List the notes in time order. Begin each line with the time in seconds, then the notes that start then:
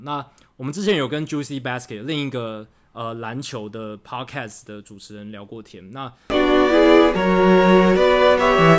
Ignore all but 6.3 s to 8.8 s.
6.30 B3 D4 F#4 D5
6.69 E4 G#4
7.14 F#3 F#4 A#4 C#5
7.95 B3 B4 D5
8.39 G4 C#5 E5
8.58 E3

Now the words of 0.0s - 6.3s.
那 我们之前有跟 Juicy Basket 另一个呃篮球的 Podcast 的主持人聊过天，那